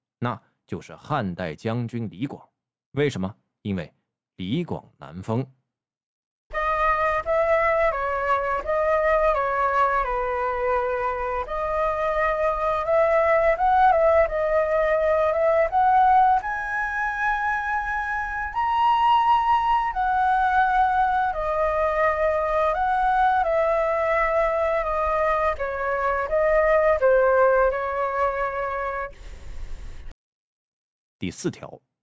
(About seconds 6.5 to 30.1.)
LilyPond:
\new Staff \with { instrumentName = "flute" } { \time 4/4 \tempo 4 = 85 dis''4 e''4 cis''4 dis''4 | cis''4 b'2 dis''4~ | dis''4 e''4 fis''8 e''8 dis''4~ | dis''8 e''8 fis''4 gis''2~ |
gis''4 ais''2 fis''4~ | fis''4 dis''2 fis''4 | e''2 dis''4 cis''4 | dis''4 c''4 cis''2 | }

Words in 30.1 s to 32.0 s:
第四条，